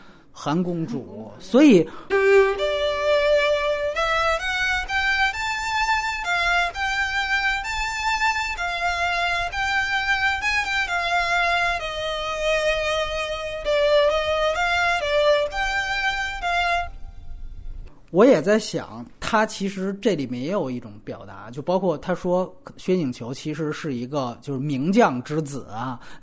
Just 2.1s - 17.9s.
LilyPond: \new Staff \with { instrumentName = "violin" } { \time 4/4 \tempo 4 = 130 g'4 d''2. | e''4 fis''4 g''4 a''4~ | a''4 f''4 g''2 | a''2 f''2 |
g''2 gis''8 g''8 f''4~ | f''4 dis''2.~ | dis''4 d''4 dis''4 f''4 | d''4 g''2 f''4 | }